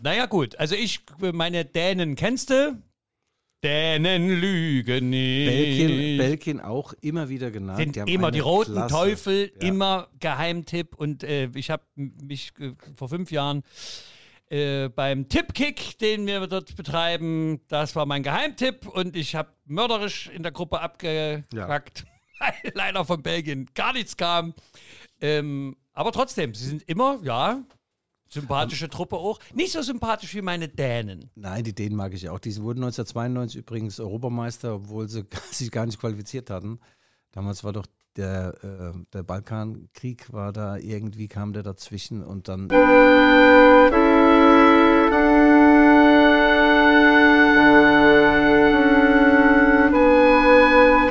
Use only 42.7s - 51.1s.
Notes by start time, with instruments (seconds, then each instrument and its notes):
42.70 bassoon B3, clarinet D4, flute B4, oboe G5
43.89 bassoon C#4, clarinet E4, flute A4, oboe E5
45.10 bassoon D4, clarinet D4, oboe F#5
47.54 bassoon D3
48.71 bassoon C#4
49.91 bassoon B3, flute B4, oboe G#5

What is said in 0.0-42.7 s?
Naja, gut. Also ich, meine Dänen kennst du? Dänen lügen nicht. Belgien, Belgien auch immer wieder genannt. sind haben immer die roten Klasse. Teufel, Ja. immer Geheimtipp. Und äh, ich habe mich äh, vor fünf Jahren äh, beim Tippkick, den wir dort betreiben, das war mein Geheimtipp und ich habe mörderisch in der Gruppe abgekackt, weil leider von Belgien gar nichts kam. Ähm, aber trotzdem, sie sind immer, ja, sympathische Truppe auch. Nicht so sympathisch wie meine Dänen. Nein, die Dänen mag ich auch. Die wurden 1992 übrigens Europameister, obwohl sie sich gar nicht qualifiziert hatten. Damals war doch der, äh, der Balkankrieg war da, irgendwie kam der dazwischen und dann